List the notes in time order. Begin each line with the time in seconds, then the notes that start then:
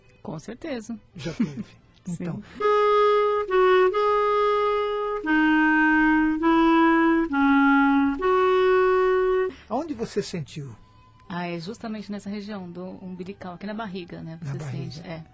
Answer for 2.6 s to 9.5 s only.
2.60 G#4
3.47 F#4
3.90 G#4
5.23 D#4
6.39 E4
7.29 C#4
8.18 F#4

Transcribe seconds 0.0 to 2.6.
Com certeza. Já teve. Então,